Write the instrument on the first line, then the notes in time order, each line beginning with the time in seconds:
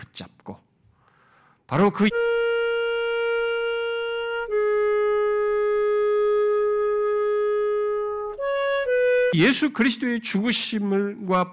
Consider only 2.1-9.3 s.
clarinet
2.10 A#4
4.48 G#4
8.37 C#5
8.86 B4